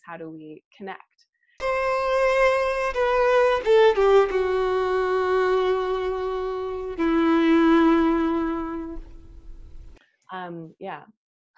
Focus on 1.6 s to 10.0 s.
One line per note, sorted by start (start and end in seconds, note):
1.60 2.93 C5
2.94 3.61 B4
3.64 3.95 A4
3.95 4.29 G4
4.30 6.96 F#4
6.96 8.96 E4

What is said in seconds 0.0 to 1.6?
How do we connect?